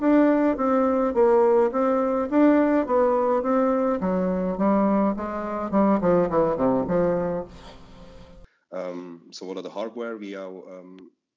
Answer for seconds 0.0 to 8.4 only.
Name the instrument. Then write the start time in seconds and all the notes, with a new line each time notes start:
bassoon
0.00 D4
0.57 C4
1.14 A#3
1.71 C4
2.30 D4
2.86 B3
3.42 C4
4.00 F#3
4.57 G3
5.16 G#3
5.71 G3
6.00 F3
6.29 E3
6.56 C3
6.87 F3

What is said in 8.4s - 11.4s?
Ähm, sowohl an der Hardware wie auch ähm,